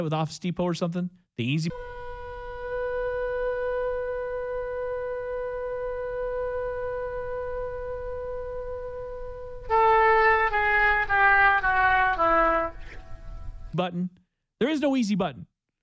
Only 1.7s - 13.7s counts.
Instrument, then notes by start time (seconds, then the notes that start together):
oboe
1.70 B4
9.68 A4
10.50 G#4
11.08 G4
11.62 F#4
12.16 E4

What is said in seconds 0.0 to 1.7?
with Office Depot or something? The easy